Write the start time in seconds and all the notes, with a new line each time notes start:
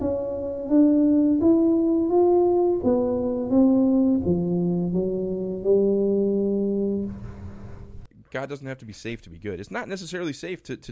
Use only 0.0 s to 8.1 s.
0.00 C#4
0.68 D4
1.40 E4
2.09 F4
2.83 B3
3.49 C4
4.24 F3
4.93 F#3
5.63 G3